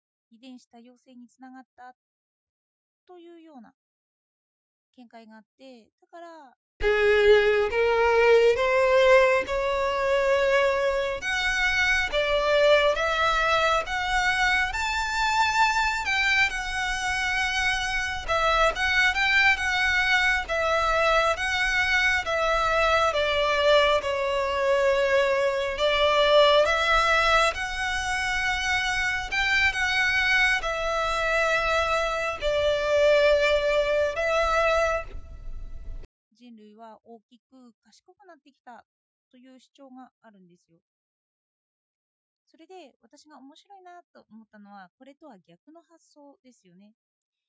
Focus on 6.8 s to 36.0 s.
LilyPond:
\new Staff \with { instrumentName = "violin" } { \time 4/4 \tempo 4 = 68 gis'4 ais'4 c''4 cis''4~ | cis''4 fis''4 d''4 e''4 | fis''4 a''4. g''8 fis''4~ | fis''4 e''8 fis''8 g''8 fis''4 e''8~ |
e''8 fis''4 e''4 d''4 cis''8~ | cis''4. d''4 e''4 fis''8~ | fis''4. g''8 fis''4 e''4~ | e''4 d''2 e''4 | }